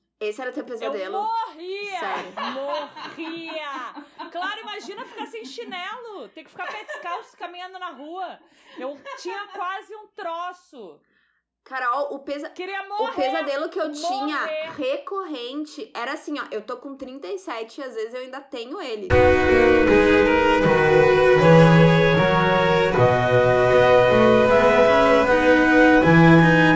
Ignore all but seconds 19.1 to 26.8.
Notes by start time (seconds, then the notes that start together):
19.10 B3 D#4 F#4 B4
19.48 A#3
19.88 G#3 G#4
20.25 A#4
20.61 D#3 F#4 B4
21.40 E3 G#4 C#5
22.17 F#3 F#4 A#4
22.91 B2 B4 D#5
23.71 B3
24.10 A3
24.45 G#3 B3 E5
24.88 C#4
25.23 B3 F#5
25.30 D#4
26.02 E3 E4 G#5
26.41 D#4